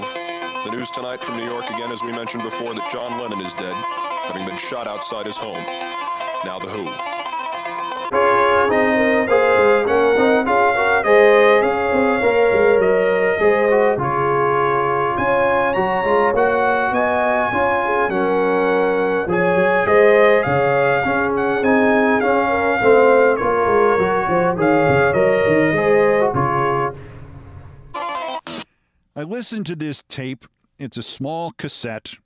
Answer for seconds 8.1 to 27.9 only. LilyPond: <<
  \new Staff \with { instrumentName = "trumpet" } { \time 4/4 \tempo 4 = 102 cis''4 dis''4 f''4 fis''4 | f''4 dis''4 f''2 | dis''2 cis''2 | gis''4 ais''4 fis''4 gis''4~ |
gis''4 fis''2 gis''4 | dis''4 f''4. fis''8 gis''4 | f''2 cis''2 | f''4 dis''2 cis''4 | }
  \new Staff \with { instrumentName = "horn" } { \time 4/4 gis'4. ais'8 c''4 ais'4 | gis'8 ais'8 c''4 cis''2~ | cis''4 c''4 gis'2 | cis''2. dis''4 |
cis''8 gis'8 ais'2 cis''4 | c''4 cis''4 gis'2~ | gis'8 ais'8 c''4 ais'4. c''8 | cis''2 c''4 gis'4 | }
  \new Staff \with { instrumentName = "trombone" } { \time 4/4 f'4 dis'4 gis'4 cis'8 dis'8 | f'8 fis'8 gis'2 ais'4~ | ais'4 gis'8 fis'8 f'2~ | f'4 fis'8 f'8 fis'2 |
f'4 cis'2 gis'4~ | gis'2 cis'4 dis'4 | cis'4 c'4 f'4 fis'4 | gis'4 ais'4 gis'8. fis'16 f'4 | }
  \new Staff \with { instrumentName = "tuba" } { \time 4/4 cis'4 c'4 ais8 gis8 ais8 c'8 | cis'4 gis4 cis'8 c'8 ais8 gis8 | fis4 gis4 cis2 | cis'4 fis8 gis8 ais4 b4 |
cis'4 fis2 f8 fis8 | gis4 cis4 cis'4 c'4 | cis'4 a4 ais8 gis8 fis8 f8 | dis8 cis8 fis8 dis8 gis4 cis4 | }
>>